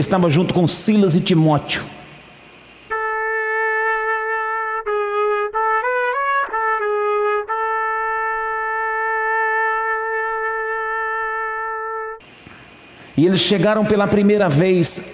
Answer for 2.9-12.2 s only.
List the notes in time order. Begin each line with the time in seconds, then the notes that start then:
2.90 A4
4.86 G#4
5.53 A4
5.83 B4
6.13 C#5
6.51 A4
6.80 G#4
7.47 A4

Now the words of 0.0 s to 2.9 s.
estava junto com Silas e Timóteo.